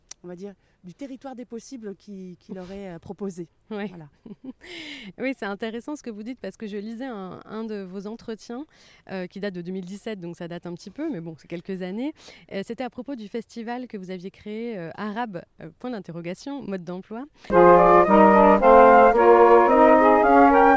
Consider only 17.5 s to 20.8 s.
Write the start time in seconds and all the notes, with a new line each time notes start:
17.50 F3 F4 G#4 C5
17.77 D5
18.04 G3 D#4 A#4 D#5
18.32 D4
18.58 A3 C4 C5 F5
19.12 A#3 F4 A#4 C#5
19.65 C4 D#4 D#5
19.99 G#4
20.23 C#4 F5
20.49 A#4 G5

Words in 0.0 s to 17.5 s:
on va dire, du territoire des possibles qu'il qui leur est euh, proposé. Voilà. oui, c'est intéressant ce que vous dites parce que je lisais un, de vos entretiens euh, qui date de 2017, donc ça date un petit peu, mais bon, c'est quelques années. Euh, c'était à propos du festival que vous aviez créé, Arabe, point d'interrogation, mode d'emploi.